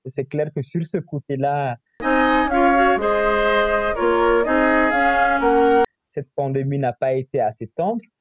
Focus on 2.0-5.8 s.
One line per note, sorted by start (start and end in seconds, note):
2.00 2.46 C4
2.00 2.48 D#4
2.00 2.49 D#5
2.00 2.49 G#5
2.46 2.94 C#4
2.46 2.98 F5
2.52 2.74 F4
2.52 3.00 C#5
2.74 2.98 F#4
2.96 3.93 G#3
2.96 3.95 G#4
2.96 3.95 C5
2.96 3.95 D#5
3.95 4.46 A#3
3.95 4.43 F4
3.95 4.43 A#4
3.95 4.44 C#5
4.43 4.91 C4
4.43 4.92 D#4
4.43 5.40 G#4
4.43 4.90 D#5
4.90 5.40 C#4
4.90 5.85 C#4
4.90 5.39 F5
5.40 5.85 A#3
5.40 5.85 A#4
5.40 5.85 F#5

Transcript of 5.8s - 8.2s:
cette pandémie n'a pas été assez tendre.